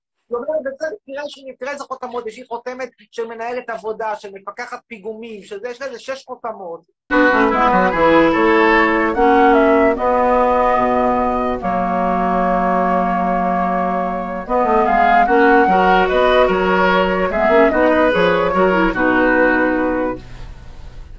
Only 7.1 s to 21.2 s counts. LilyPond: <<
  \new Staff \with { instrumentName = "flute" } { \time 4/4 \tempo 4 = 147 b'2. cis''4~ | cis''4 fis''4 e''4 dis''4~ | dis''2. cis''4~ | cis''1~ |
cis''2 dis''4 f''4 | fis''2 dis''4 cis''4~ | cis''4 e''4 dis''4 cis''4~ | cis''4 b'2. | }
  \new Staff \with { instrumentName = "oboe" } { \time 4/4 fis'4 e'8 fis'8 gis'4 a'4~ | a'4 fis'2.~ | fis'1~ | fis'1~ |
fis'2. gis'4 | fis'4 ais'4 b'4 ais'4~ | ais'4 gis'4 fis'8 b'4. | ais'4 fis'2. | }
  \new Staff \with { instrumentName = "clarinet" } { \time 4/4 d'8 cis'8 b4 e'2~ | e'4 cis'2 b4~ | b2. ais4~ | ais1~ |
ais2 b2 | cis'4 fis'2.~ | fis'4 b8 cis'8 dis'4 gis'4 | fis'8 e'8 dis'2. | }
  \new Staff \with { instrumentName = "bassoon" } { \time 4/4 b8 a8 gis8 fis8 e4 a4~ | a4 ais2 b4~ | b4 b,2 fis4~ | fis1~ |
fis2 b8 a8 gis4 | ais4 fis4 b4 fis4~ | fis4 gis8 ais8 b4 f4 | fis4 b,2. | }
>>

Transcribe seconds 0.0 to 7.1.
היא אומרת, בצדק, תראה ש- תראה איזה חותמות, יש לי חותמת של מנהלת עבודה, של מפקחת פיגומים, שזה, יש לה איזה שש חותמות.